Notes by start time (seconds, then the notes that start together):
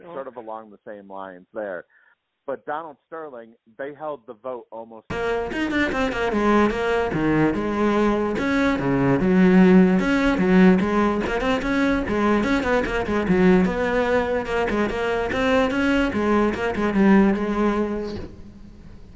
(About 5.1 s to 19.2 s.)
5.10 A#3
5.52 D#4
5.70 D4
5.91 C4
6.12 A#3
6.32 G#3
6.70 A#3
7.13 D#3
7.54 G#3
8.38 C#4
8.79 C#3
9.20 F#3
9.99 C#4
10.38 F#3
10.80 G#3
11.26 A#3
11.40 C4
11.62 C#4
12.08 G#3
12.43 C#4
12.63 B3
12.85 A#3
13.06 G#3
13.28 F#3
13.65 B3
14.46 A#3
14.70 G#3
14.89 A#3
15.32 C4
15.70 C#4
16.13 G#3
16.54 A#3
16.75 G#3
16.93 G3
17.34 G#3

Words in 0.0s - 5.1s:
Yeah. sort of along the same lines there. But Donald Sterling, they held the vote almost